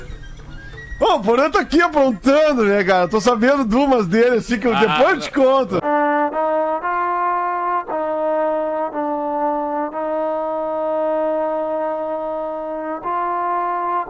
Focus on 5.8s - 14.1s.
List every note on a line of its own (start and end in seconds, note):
5.82 6.32 D4
6.32 6.82 D#4
6.82 7.85 F4
7.90 8.91 D#4
8.91 9.91 D4
9.91 13.02 D#4
13.03 14.07 F4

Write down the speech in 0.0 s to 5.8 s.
Ô, o Porã tá aqui aprontando, né, cara? Tô sabendo de umas dele, assim, que eu Ah, depois eu te conto.